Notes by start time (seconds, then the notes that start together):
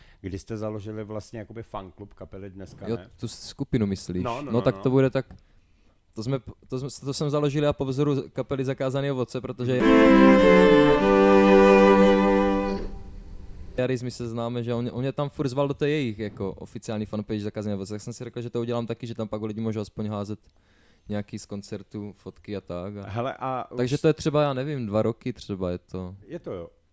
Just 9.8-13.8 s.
9.80 A3 C4 E4 C5
10.09 G3
10.37 F#3 D4 A4
10.69 D3
10.98 G3 G4 B4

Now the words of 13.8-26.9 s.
Jaris my se známe, že on, on mě tam furt zval do té jejich jako oficiální fanpage Zakázaný ovoce, tak jsem si řekl, že to udělám taky, že tam pak lidi můžou aspoň házet nějaký z koncertů, fotky a tak. A... Hele, a už- Takže to je třeba, já nevím, dva roky třeba je to. je to jo.